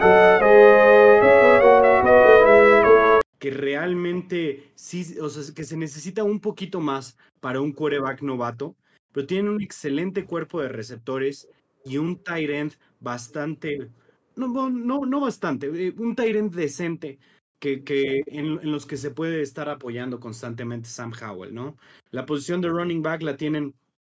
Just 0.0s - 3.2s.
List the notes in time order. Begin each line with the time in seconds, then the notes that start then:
0.00 F#3 A4 D#5 F#5
0.39 G#3 G#4 C5 D#5
1.19 C#4 C#5 E5
1.40 B3
1.59 A#3 F#4 F#5
1.82 E5
2.00 B3 B4 D#5
2.24 A3
2.39 G#3 E4 E5
2.83 A3 A4 C#5